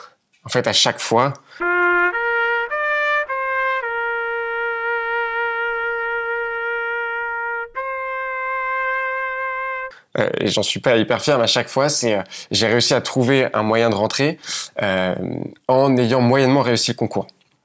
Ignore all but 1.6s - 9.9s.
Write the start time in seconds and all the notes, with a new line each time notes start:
1.60 F4
2.12 A#4
2.70 D5
3.28 C5
3.82 A#4
7.75 C5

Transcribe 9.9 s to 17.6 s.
euh, et j'en suis pas hyper fier, mais à chaque fois, c'est euh, j'ai réussi à trouver un moyen de rentrer euh, en ayant moyennement réussi le concours.